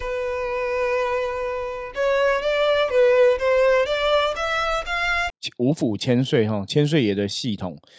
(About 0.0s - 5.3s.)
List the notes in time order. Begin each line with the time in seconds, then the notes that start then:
0.00 B4
1.94 C#5
2.41 D5
2.90 B4
3.38 C5
3.86 D5
4.35 E5
4.85 F5